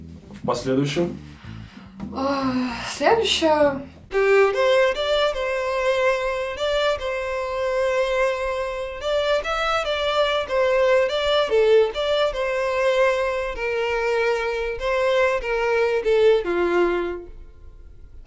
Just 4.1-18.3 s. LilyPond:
\new Staff \with { instrumentName = "violin" } { \time 4/4 \tempo 4 = 146 g'4 c''4 d''4 c''4~ | c''2 d''4 c''4~ | c''1 | d''4 e''4 d''4. c''8~ |
c''4 d''4 a'4 d''4 | c''2. ais'4~ | ais'2 c''4. ais'8~ | ais'4 a'4 f'2 | }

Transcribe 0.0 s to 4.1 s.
в последующем? Следующая